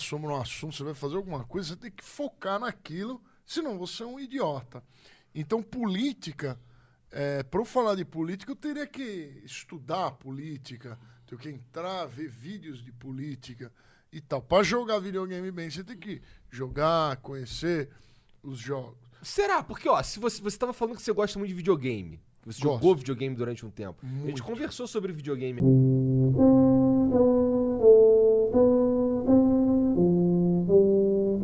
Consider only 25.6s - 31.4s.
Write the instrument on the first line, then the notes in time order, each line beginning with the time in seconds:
tuba
25.60 C3
26.37 C4
27.11 B3
27.79 A3
28.52 B3
29.26 C4
29.95 F3
30.67 G3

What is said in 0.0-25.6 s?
sobre um assunto, você vai fazer alguma coisa, você tem que focar naquilo, senão você é um idiota. Então, política, é, para eu falar de política, eu teria que estudar política, tenho que entrar, ver vídeos de política e tal. Para jogar videogame bem, você tem que jogar, conhecer os jogos. Será? Porque, ó, se você, você tava falando que você gosta muito de videogame. Você Gosto. jogou videogame durante um tempo. A gente Muito. conversou sobre videogame